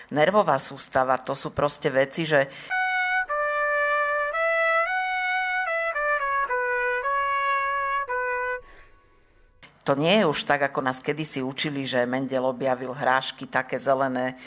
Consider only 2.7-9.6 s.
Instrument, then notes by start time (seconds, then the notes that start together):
trumpet
2.70 F#5
3.28 D5
4.32 E5
4.86 F#5
5.66 E5
5.94 D5
6.19 C#5
6.48 B4
7.02 C#5
8.07 B4